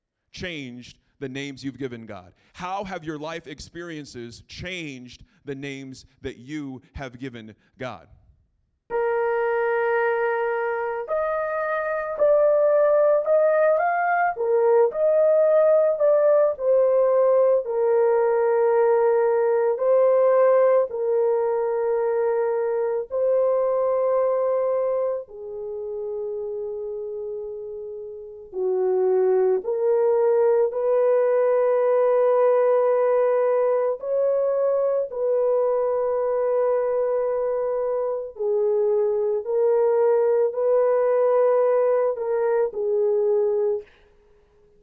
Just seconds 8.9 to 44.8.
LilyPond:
\new Staff \with { instrumentName = "horn" } { \time 4/4 \tempo 4 = 55 ais'2 dis''4 d''4 | dis''8 f''8 ais'8 dis''4 d''8 c''4 | ais'2 c''4 ais'4~ | ais'4 c''2 gis'4~ |
gis'2 fis'4 ais'4 | b'2. cis''4 | b'2. gis'4 | ais'4 b'4. ais'8 gis'4 | }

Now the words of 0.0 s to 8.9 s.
changed the names you've given God? How have your life experiences changed the names that you have given God?